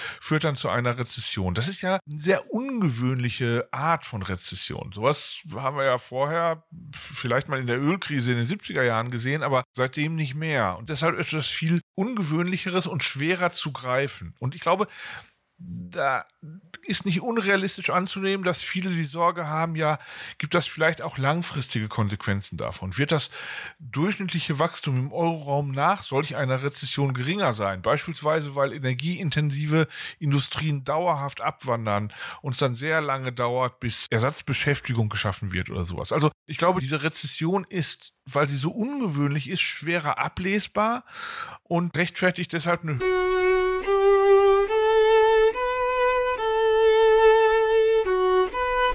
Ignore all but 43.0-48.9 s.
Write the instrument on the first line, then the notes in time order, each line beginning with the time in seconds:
violin
43.00 F#4
43.85 G4
44.68 A4
45.54 B4
46.36 A4
48.05 F#4
48.52 B4